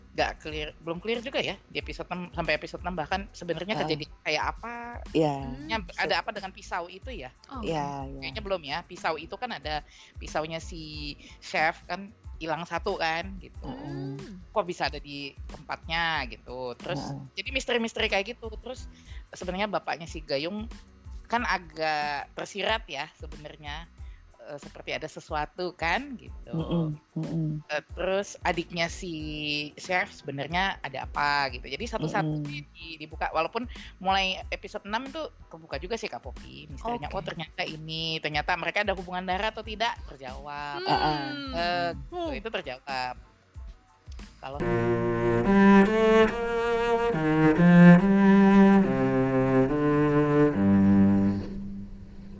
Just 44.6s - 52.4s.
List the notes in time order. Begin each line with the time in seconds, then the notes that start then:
44.60 A#2
45.45 G3
45.86 A3
46.29 A#3
47.13 D#3
47.57 F3
47.99 G3
48.84 C3
49.69 D3
50.54 G2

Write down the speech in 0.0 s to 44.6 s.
nggak clear belum clear juga ya di episode 6 sampai episode 6 bahkan sebenarnya kejadian kayak apa? Iya. Hmm. ada apa dengan pisau itu ya? Oh, Iya, iya. kayaknya belum ya pisau itu kan ada pisaunya si chef kan hilang satu kan gitu. Hmm. kok bisa ada di tempatnya gitu. Terus jadi misteri-misteri kayak gitu. Terus sebenarnya bapaknya si Gayung kan agak tersirat ya sebenarnya Eh, seperti ada sesuatu kan gitu Mm-mm, mm-mm. Eh, terus adiknya si chef sebenarnya ada apa gitu jadi satu-satu Mm. di- dibuka walaupun mulai episode 6 itu kebuka juga sih Kak Popi misterinya Oke. oh ternyata ini ternyata mereka ada hubungan darah atau tidak terjawab Hmm. Ah, Eh, Hmm. Tuh, itu terjawab kalau